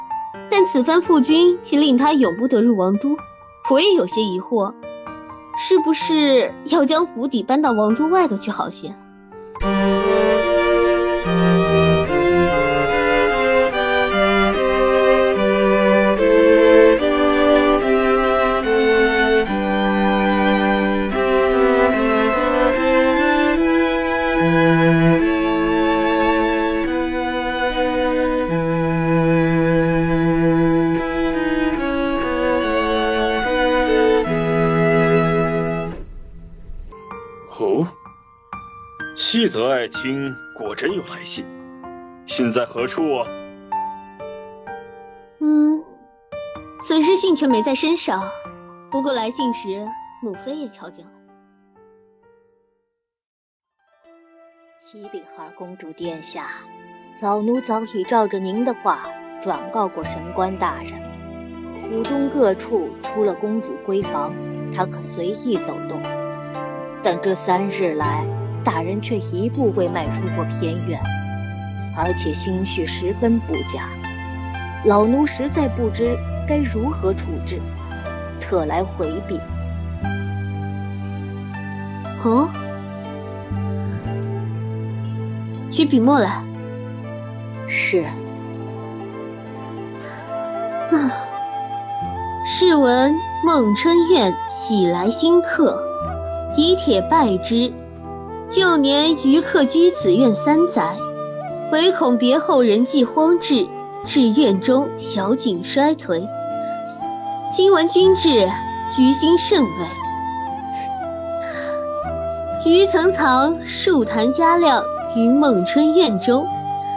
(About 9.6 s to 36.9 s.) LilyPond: <<
  \new Staff \with { instrumentName = "violin" } { \time 4/4 \tempo 4 = 73 d''2 dis''4 f''4~ | f''4 g''8 f''8 dis''4 d''4 | c''4 d''4 e''4 fis''4 | g''2 e''2 |
a''4 gis''2 a''4~ | a''4 fis''2 gis''4~ | gis''1 | fis''2 e''2 | }
  \new Staff \with { instrumentName = "violin" } { \time 4/4 ais'2. c''4 | b'8 c''8 d''4 c''4 b'4 | a'4 g'2 a'4 | b'2 g'4 c''4~ |
c''4 b'2 cis''4~ | cis''4 b'2.~ | b'2. cis''4~ | cis''4 b'8 a'8 gis'2 | }
  \new Staff \with { instrumentName = "viola" } { \time 4/4 g'4 f'4 g'4 f'8 gis'8~ | gis'4 g'2. | e'4 d'4 c'2 | d'2 c'4. d'8 |
e'1~ | e'2 dis'4 e'4~ | e'1~ | e'4 dis'4 b2 | }
  \new Staff \with { instrumentName = "cello" } { \time 4/4 g8 a8 ais4 f8 e,8 d16 f,16 d8 | d'8 c'8 b8 g8 c'4 g4 | a4 b4 c'4 a4 | g2 c'8 b8 a8 b8 |
c'8 d'8 e'4 e4 a4~ | a4 b2 e4~ | e2 e'8 dis'8 cis'8 b8 | a4 b4 e2 | }
>>